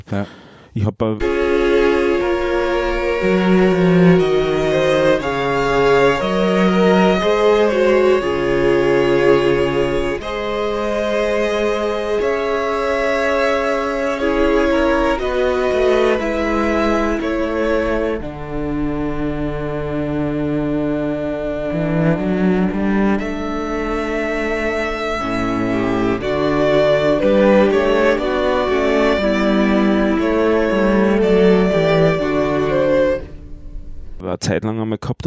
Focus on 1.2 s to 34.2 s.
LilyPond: <<
  \new Staff \with { instrumentName = "violin" } { \time 4/4 \tempo 4 = 60 cis''2. dis''4 | f''4 dis''4. cis''4.~ | cis''4 dis''2 e''4~ | e''4 cis''4 dis''4 e''4 |
cis''4 fis''2.~ | fis''2 e''2~ | e''4 d''4 b'8 cis''8 d''4~ | d''4 cis''4 d''4. c''8 | }
  \new Staff \with { instrumentName = "violin" } { \time 4/4 gis'4 ais'2~ ais'8 c''8 | cis''4. ais'8 c''4 gis'4~ | gis'4 c''2 cis''4~ | cis''4 gis'8 ais'8 b'2 |
a'1~ | a'1~ | a'8 g'8 fis'4 g'4 fis'4 | e'2 a'8 g'8 fis'4 | }
  \new Staff \with { instrumentName = "viola" } { \time 4/4 f'2 fis'2 | gis'4 ais'4 gis'8 fis'8 f'4~ | f'4 gis'2.~ | gis'4 e'4 fis'4 e'4~ |
e'4 d'2.~ | d'1 | cis'4 d'2~ d'8 cis'8 | b4 a2 d'4 | }
  \new Staff \with { instrumentName = "cello" } { \time 4/4 cis'4 ais4 fis8 f8 dis4 | cis4 fis4 gis4 cis4~ | cis4 gis2 cis'4~ | cis'2 b8 a8 gis4 |
a4 d2.~ | d8 e8 fis8 g8 a2 | a,4 d4 g8 a8 b8 a8 | g4 a8 g8 fis8 e8 d4 | }
>>